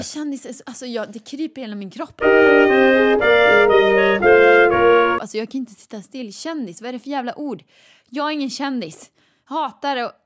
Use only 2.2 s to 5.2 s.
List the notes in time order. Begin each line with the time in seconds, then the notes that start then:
2.20 D#4 G4 A#4 D#5
2.44 D4
2.67 C4 C5
2.95 G#4
3.19 A#3 A#4 D5 F5
3.48 G#3
3.68 G3 D#5
3.95 C#5
4.19 A3 F4 C5 F5
4.69 A#3 A#4 C#5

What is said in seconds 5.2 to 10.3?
Alltså jag kan inte sitta still. Kändis, vad är det för jävla ord? Jag är ingen kändis. Hatar och-